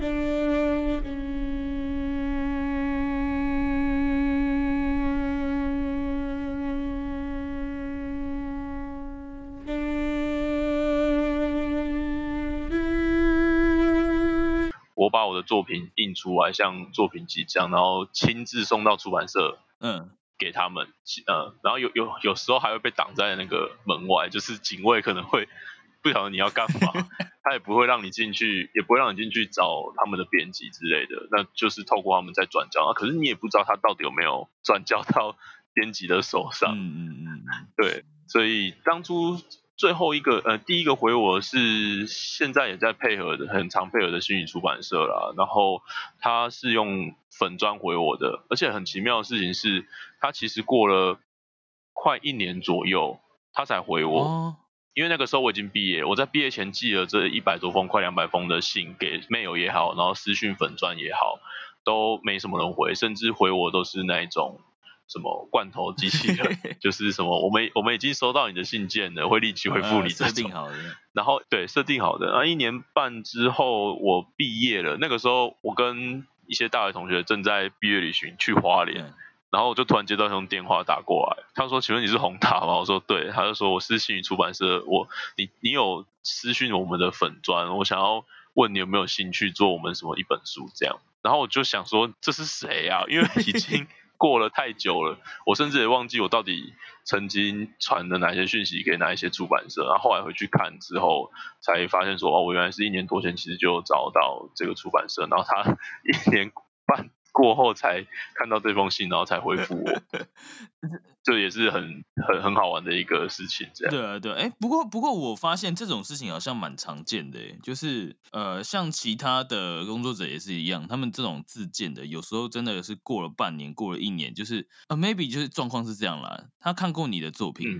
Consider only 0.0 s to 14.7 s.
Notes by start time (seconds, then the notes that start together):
0.00 D4
1.03 C#4
9.65 D4
12.70 E4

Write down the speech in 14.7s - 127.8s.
我把我的作品印出来，像作品集这样，然后亲自送到出版社嗯，给他们，呃，然后有有有时候还会被挡在那个门外，就是警卫可能会不晓得你要干嘛，他也不会让你进去，也不会让你进去找他们的编辑之类的，那就是透过他们在转交，啊可是你也不知道他到底有没有 转交到编辑的手上，嗯嗯嗯嗯，对，所以当初最后一个呃第一个回我是现在也在配合的很常配合的虚拟出版社啦，然后他是用粉砖回我的，而且很奇妙的事情是，他其实过了快一年左右，他才回我。哦，因为那个时候我已经毕业，我在毕业前寄了这一百多封、快两百封的信给 mail 也好，然后私讯粉钻也好，都没什么人回，甚至回我都是那一种什么罐头机器人， 就是什么我们我们已经收到你的信件了，会立即回复你这呃设定种。好的。然后对设定好的，那，一年半之后我毕业了，那个时候我跟一些大学同学正在毕业旅行去花莲，对然后我就突然接到一通电话打过来，他说：“请问你是宏达吗？”我说：“对。”他就说：“我是信宇出版社，我你你有私讯我们的粉砖，我想要问你有没有兴趣做我们什么一本书这样。”然后我就想说这是谁啊？因为已经过了太久了，我甚至也忘记我到底曾经传了哪些讯息给哪一些出版社。然后后来回去看之后，才发现说：“哦，我原来是一年多前其实就找到这个出版社，然后他 一年半。”过后才看到这封信，然后才回复我，这也是很很很好玩的一个事情。这样，对啊，对啊，哎，不过不过我发现这种事情好像蛮常见的，诶就是呃，像其他的工作者也是一样，他们这种自荐的，有时候真的是过了半年，过了一年，就是呃，maybe 就是状况是这样啦，他看过你的作品，嗯。